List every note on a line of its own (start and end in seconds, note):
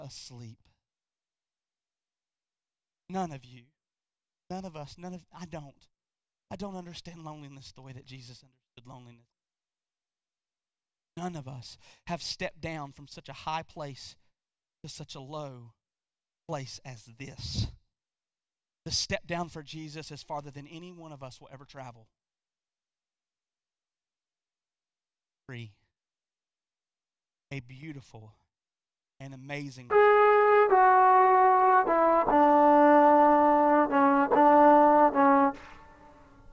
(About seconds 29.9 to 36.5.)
29.90 30.69 G#4
30.69 31.86 F#4
31.86 32.26 E4
32.30 33.89 D4
33.89 34.29 C#4
34.34 35.13 D4
35.13 35.53 C#4